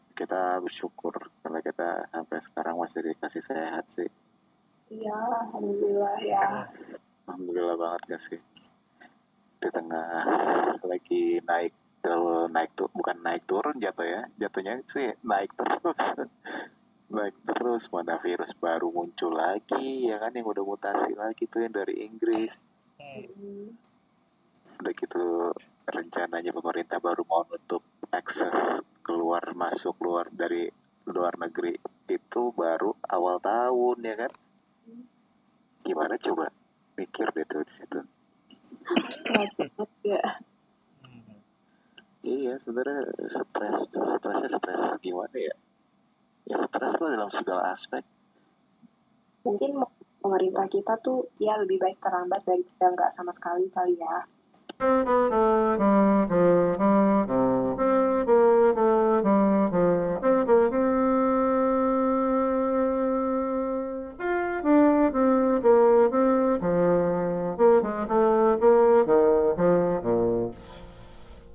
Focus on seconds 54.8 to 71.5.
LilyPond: \new Staff \with { instrumentName = "bassoon" } { \time 4/4 \tempo 4 = 122 c'8 b8 a4 g4 f4 | g4 c4 c'4 ais4 | a4 g4 f4 c'8 ais8 | c'1~ |
c'2. f'4 | d'4 c'4 ais4 c'4 | f2 ais8 gis8 a4 | ais4 dis4 f4 ais,4 | }